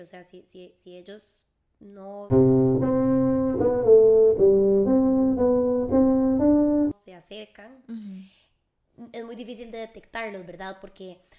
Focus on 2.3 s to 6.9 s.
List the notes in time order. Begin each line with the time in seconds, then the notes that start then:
2.30 C3
2.81 C4
3.60 B3
3.84 A3
4.38 G3
4.85 C4
5.37 B3
5.91 C4
6.39 D4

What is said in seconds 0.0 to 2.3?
o sea, si, si, si ellos no